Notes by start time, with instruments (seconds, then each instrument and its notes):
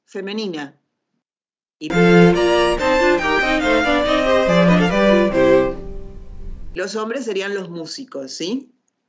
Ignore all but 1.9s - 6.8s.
1.90 cello F3, viola F4, violin A4 F5
2.34 cello A#3, violin D5 A#5
2.78 cello C4, viola D#4, violin C5 A5
2.99 cello D4, viola F4
3.17 cello D#4, viola G4, violin A#4 G5
3.40 cello C4, viola D#4, violin D#5
3.59 cello A3, violin C5 F5
3.84 cello B3, viola D4, violin D5
4.04 cello C4, viola D#4, violin D#5
4.24 viola G4, violin C5
4.47 cello F3, viola G#4, violin D5
4.66 viola D4, violin B4 D#5
4.78 violin A4 F5
4.88 cello G3, viola G4, violin B4 D5
5.09 viola F4
5.29 cello C3, viola E4, violin G4 C5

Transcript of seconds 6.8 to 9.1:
los hombres serían los músicos, ¿sí?